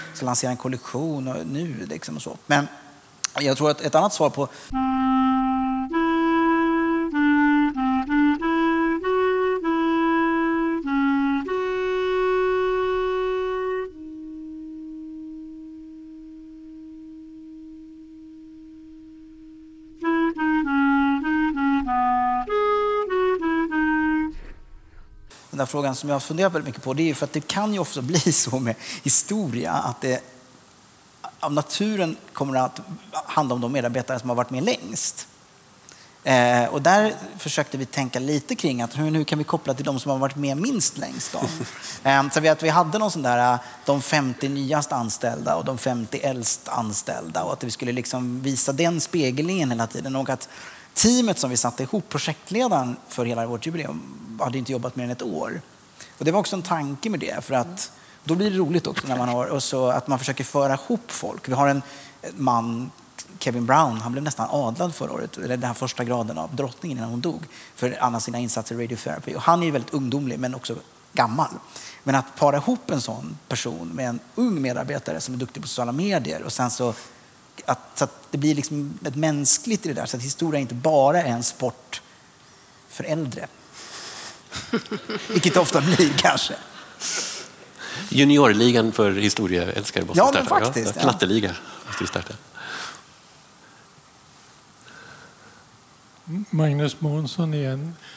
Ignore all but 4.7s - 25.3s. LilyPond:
\new Staff \with { instrumentName = "clarinet" } { \time 4/4 \tempo 4 = 98 c'2 e'2 | d'4 c'8 d'8 e'4 fis'4 | e'2 cis'4 fis'4~ | fis'2. dis'4~ |
dis'1~ | dis'1~ | dis'4 e'8 dis'8 cis'4 dis'8 cis'8 | b4 gis'4 fis'8 e'8 dis'4 | }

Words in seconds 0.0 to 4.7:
ska lansera en kollektion och nu liksom och så. Men jag tror att ett annat svar på